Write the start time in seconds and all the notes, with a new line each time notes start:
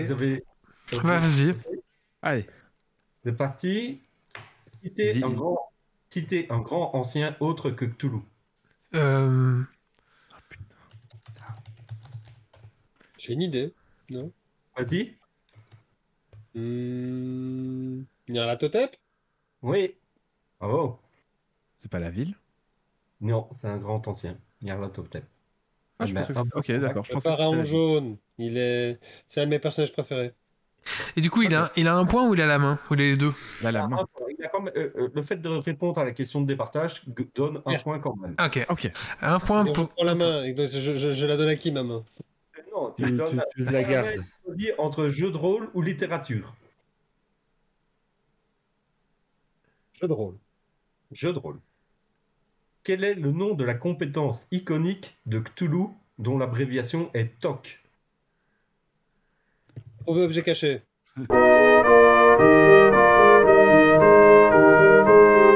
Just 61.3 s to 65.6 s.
61.30 B3 D#4 F#4 D#5
61.55 G#4
61.80 A#3 F4 A#4 D5
62.38 D#3 G4 D#5
62.65 G3
62.91 A#3 F4 D5
63.16 G#3
63.42 G3 D#4 D#5
63.69 D#3
63.99 G#3 C5
64.25 G#4
64.50 D#3 G4 A#4
64.77 G3 A#4
65.04 G#3 G#4 C5
65.32 G4